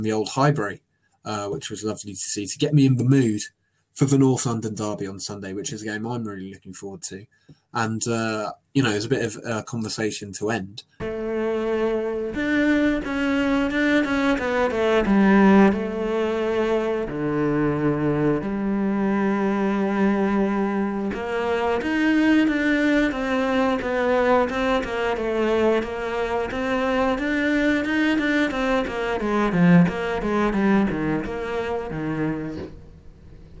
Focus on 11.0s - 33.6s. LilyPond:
\new Staff \with { instrumentName = "cello" } { \time 4/4 \tempo 4 = 89 a2 d'4 cis'4 | d'8 cis'8 b8 a8 g4 a4~ | a4 d2 g4~ | g2. ais4 |
dis'4 d'4 c'4 b4 | c'8 ais8 a4 ais4 c'4 | d'4 dis'8 d'8 c'8 ais8 gis8 f8 | ais8 gis8 g8 dis8 ais4 dis4 | }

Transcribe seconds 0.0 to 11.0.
the Old Highbury, uh, which was lovely to see to get me in the mood for the North London Derby on Sunday, which is a game I'm really looking forward to. And uh, you know, it's a bit of a conversation to end